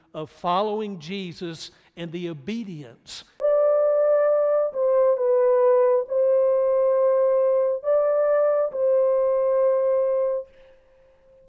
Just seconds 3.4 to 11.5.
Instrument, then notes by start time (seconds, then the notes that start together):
horn
3.40 D5
4.73 C5
5.16 B4
6.08 C5
7.83 D5
8.71 C5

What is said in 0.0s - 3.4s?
of following Jesus and the obedience